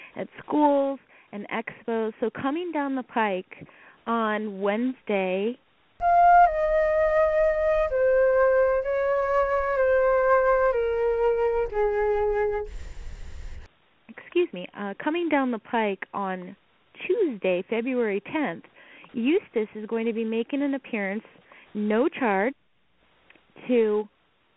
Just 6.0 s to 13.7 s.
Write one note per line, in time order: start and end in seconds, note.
6.00 6.46 F5
6.46 7.89 D#5
7.90 8.83 C5
8.83 9.77 C#5
9.77 10.72 C5
10.72 11.67 A#4
11.71 12.66 G#4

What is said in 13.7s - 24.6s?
excuse me, uh, coming down the pike on Tuesday, February 10th, Eustace is going to be making an appearance, no charge, to